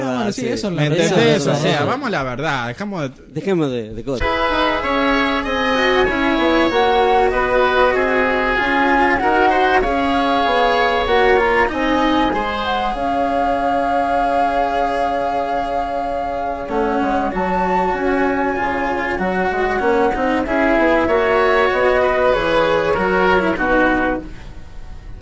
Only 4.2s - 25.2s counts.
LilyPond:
<<
  \new Staff \with { instrumentName = "flute" } { \time 4/4 \tempo 4 = 96 e''2 gis''2 | fis''4 dis''2 gis''4 | fis''4 f''2 fis''8 ais''8 | gis''4. fis''8 f''2~ |
f''1 | fis''4 a''4 gis''2 | fis''2 e''2 | dis''4 cis''2 b'4 | }
  \new Staff \with { instrumentName = "oboe" } { \time 4/4 b'4 cis''4 dis''4 cis''4~ | cis''4 b'4 gis'2 | ais'8 c''8 cis''2. | dis''4 c''4 cis''2~ |
cis''1~ | cis''1~ | cis''2 gis'4 cis''4~ | cis''8 b'4. ais'4 fis'4 | }
  \new Staff \with { instrumentName = "cello" } { \time 4/4 gis'2~ gis'8 fis'8 e'4 | fis'2. f'4 | fis'4 gis'2 fis'8 f'8 | dis'4 gis'2.~ |
gis'1 | cis'4 fis'2 f'4 | fis'4 cis'8 dis'8 e'4 fis'4~ | fis'4 gis'4 fis'8. e'16 dis'4 | }
  \new Staff \with { instrumentName = "bassoon" } { \time 4/4 e'8 dis'8 cis'4 c'4 cis'8 b8 | ais4 b4 c'4 cis'4 | dis'4 cis'4 b4 ais4 | c'4 gis4 cis'2~ |
cis'1 | a8 gis8 fis4 cis'4 cis4 | fis8 gis8 ais8 c'8 cis'8 b8 ais4 | b4 e4 fis4 b,4 | }
>>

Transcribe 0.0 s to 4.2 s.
No, bueno, sí, sí. eso es la ¿Me verdad. entendés? Eso O es sea, verdad. vamos a la verdad. Dejamos de- Dejemos de, de cosas.